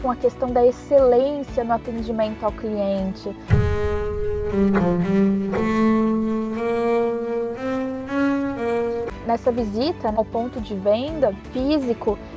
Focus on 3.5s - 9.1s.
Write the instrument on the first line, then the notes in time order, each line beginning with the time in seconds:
double bass
3.50 G#3
4.50 G3
4.78 F3
5.03 G3
5.55 A3
6.56 A#3
7.56 C4
8.06 C#4
8.57 A#3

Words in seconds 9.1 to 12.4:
Nessa visita ao ponto de venda físico,